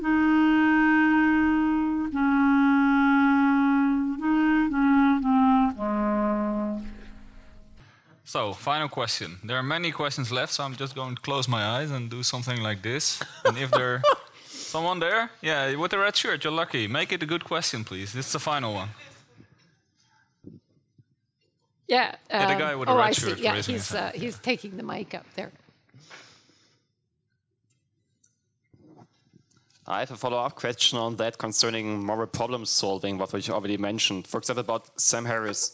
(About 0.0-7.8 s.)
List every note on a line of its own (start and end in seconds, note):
0.00 2.09 D#4
2.12 4.18 C#4
4.18 4.69 D#4
4.69 5.19 C#4
5.19 5.72 C4
5.75 6.79 G#3